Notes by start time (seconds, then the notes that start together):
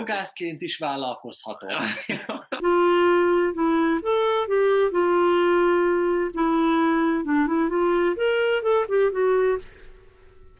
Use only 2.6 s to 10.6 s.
2.60 F4
3.53 E4
4.02 A4
4.47 G4
4.91 F4
6.34 E4
7.24 D4
7.46 E4
7.69 F4
8.16 A#4
8.62 A4
8.88 G4
9.11 F#4